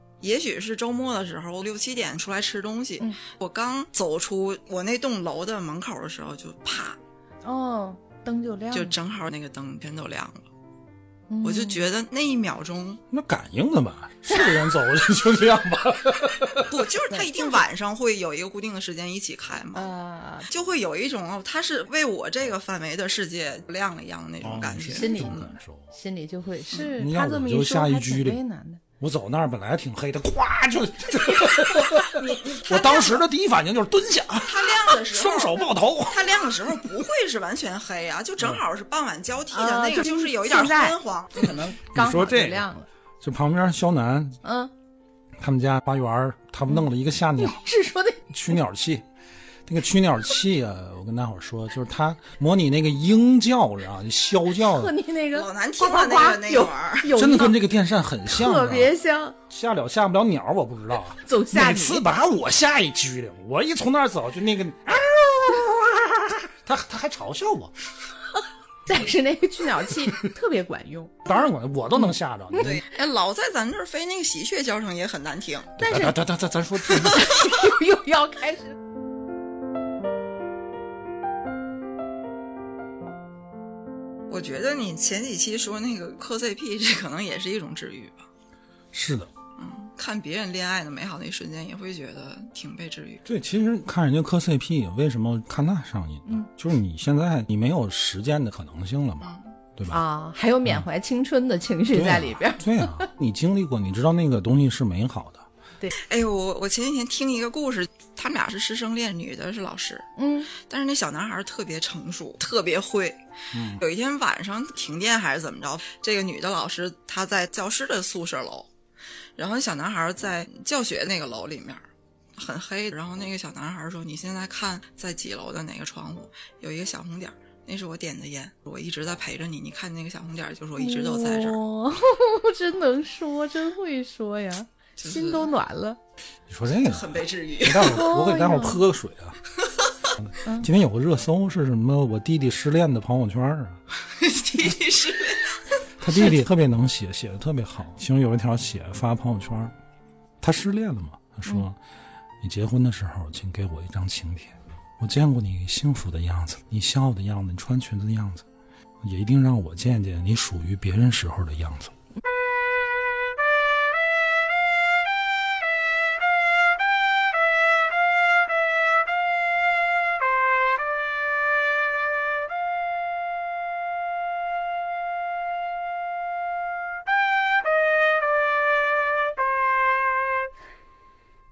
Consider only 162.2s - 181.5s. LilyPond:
\new Staff \with { instrumentName = "trumpet" } { \time 4/4 \tempo 4 = 105 b'2 d''4 e''4 | f''4 g''4 e''4 f''4 | g''4 e''4 f''4 e''4 | f''2 c''4 d''4~ |
d''2 f''2~ | f''1~ | f''2 g''4 dis''4 | d''2 c''2 | }